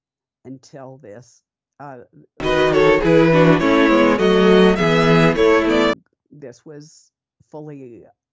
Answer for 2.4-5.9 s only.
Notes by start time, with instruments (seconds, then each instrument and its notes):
2.40 cello D#3, viola F#4, violin B4 D#5
2.72 violin A4 C#5
3.00 cello E3, viola E4, violin G#4 B4
3.31 viola D4, violin F#4
3.59 cello A3, viola C#4, violin E4 C#5
3.88 cello G#3, viola B3
4.18 cello F#3, viola A3, violin F#4 D#5
4.75 cello E3, viola B3, violin G#4 E5
5.35 cello A3, viola A3, violin E4 C#5
5.67 viola B3, violin D5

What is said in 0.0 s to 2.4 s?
until this uh,